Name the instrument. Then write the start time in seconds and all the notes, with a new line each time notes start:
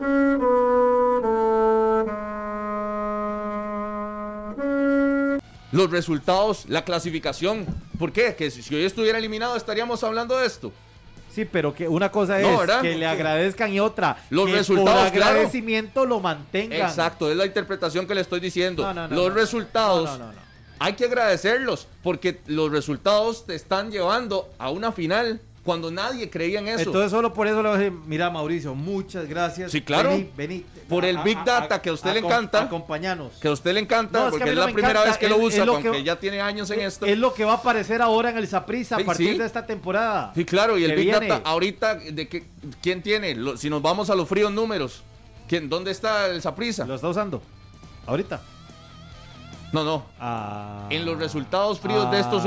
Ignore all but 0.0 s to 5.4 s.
bassoon
0.00 C#4
0.38 B3
1.21 A3
2.05 G#3
4.56 C#4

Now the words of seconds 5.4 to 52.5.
Los resultados, la clasificación. ¿Por qué? Que si, si hoy estuviera eliminado estaríamos hablando de esto. Sí, pero que una cosa es que le agradezcan y otra Los que resultados, por claro. agradecimiento lo mantengan. Exacto, es la interpretación que le estoy diciendo. No, no, no, los resultados hay que agradecerlos porque los resultados te están llevando a una final cuando nadie creía en eso. Entonces solo por eso le voy a decir, mira Mauricio, muchas gracias. Sí, claro. Vení, vení. Por el Big Data que a usted le encanta. Acompañanos. que a usted le encanta No, es que a porque es la me primera encanta, vez que lo es- usa, es lo aunque que- ya tiene años en Es- esto. Es lo que va a aparecer ahora en el Saprissa a partir sí. de esta temporada. Sí, claro, y el Big viene. Data, ahorita, de que, ¿quién tiene? Lo- si nos vamos a los fríos números, ¿quién, ¿dónde está el Saprissa? Lo está usando. Ahorita. No, no, Ah. en los resultados fríos de estos Ah.